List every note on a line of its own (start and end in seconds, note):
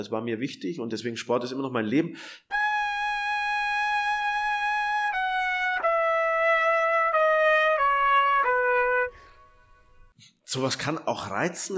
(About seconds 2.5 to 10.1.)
2.50 5.13 G#5
5.13 5.78 F#5
5.82 7.12 E5
7.12 7.77 D#5
7.77 8.43 C#5
8.44 9.10 B4